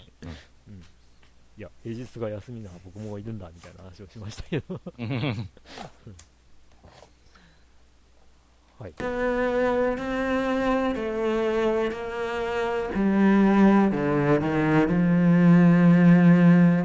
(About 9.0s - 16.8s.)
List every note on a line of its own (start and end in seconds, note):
9.00 9.97 B3
9.97 10.95 C4
10.95 11.91 A3
11.91 12.89 A#3
12.94 13.91 G3
13.91 14.41 D3
14.41 14.88 D#3
14.88 16.85 F3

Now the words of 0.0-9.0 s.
うんうん。いや、平日が休みなら僕もいるんだ、みたいな話をしましたけど。はい。